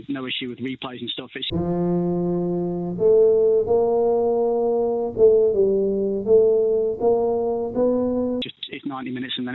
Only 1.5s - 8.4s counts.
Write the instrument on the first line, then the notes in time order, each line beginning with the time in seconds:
tuba
1.51 F3
2.98 A3
3.66 A#3
5.17 A3
5.53 G3
6.25 A3
7.00 A#3
7.74 B3